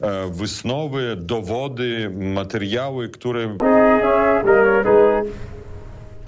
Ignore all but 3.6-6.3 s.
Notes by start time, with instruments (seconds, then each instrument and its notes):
3.60 tuba C4, trombone D#4, trumpet G#4, flute D#5
4.00 tuba C#4, trombone C#4, flute E5
4.43 tuba G3, trombone A#3, trumpet A#4, flute D#5
4.62 flute C#5
4.82 tuba G#3, trombone D#4, trumpet G#4, flute B4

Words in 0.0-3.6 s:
wysnowy, dowody, materiały, które